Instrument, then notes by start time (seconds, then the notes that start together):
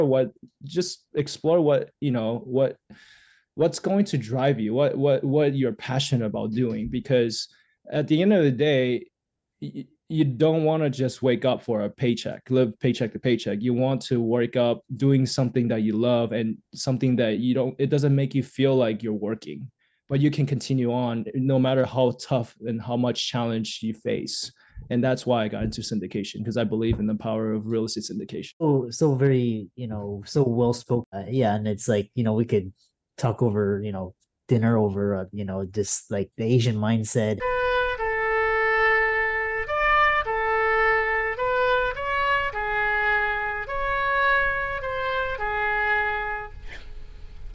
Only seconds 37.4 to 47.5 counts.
oboe
37.40 B4
37.98 A4
39.67 D5
40.25 A4
41.37 B4
41.95 C#5
42.52 G#4
43.67 C#5
44.81 C5
45.38 G#4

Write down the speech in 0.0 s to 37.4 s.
what just explore what you know what what's going to drive you, what what what you're passionate about doing, because at the end of the day you don't want to just wake up for a paycheck, live paycheck to paycheck. You want to wake up doing something that you love and something that you don't, it doesn't make you feel like you're working. But you can continue on no matter how tough and how much challenge you face. And that's why i got into syndication because i believe in the power of real estate syndication. Oh so very you know so well spoken uh, yeah and it's like you know we could talk over you know dinner over uh, you know just like the asian mindset.